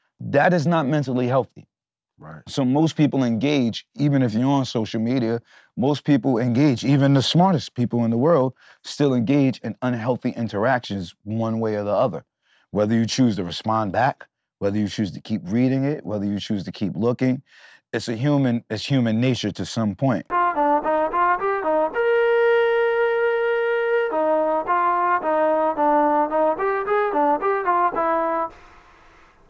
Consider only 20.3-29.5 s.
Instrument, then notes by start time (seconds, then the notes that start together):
trombone
20.30 F4
20.55 D4
20.83 D#4
21.12 F4
21.39 G4
21.63 D#4
21.94 A#4
24.11 D#4
24.67 F4
25.22 D#4
25.75 D4
26.29 D#4
26.58 G4
26.86 G#4
27.12 D4
27.41 G4
27.65 F4
27.95 E4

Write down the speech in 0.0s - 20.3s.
That is not mentally healthy. Right. So most people engage, even if you're on social media, most people engage, even the smartest people in the world, still engage in unhealthy interactions one way or the other. Whether you choose to respond back, whether you choose to keep reading it, whether you choose to keep looking, it's a human, it's human nature to some point.